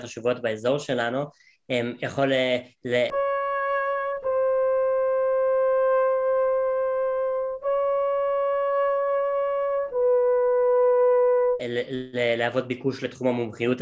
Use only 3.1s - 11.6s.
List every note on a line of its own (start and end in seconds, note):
3.10 4.22 C#5
4.23 7.62 C5
7.62 9.88 C#5
9.91 11.60 B4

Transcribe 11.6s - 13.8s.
להוות ביקוש לתחום המומחיות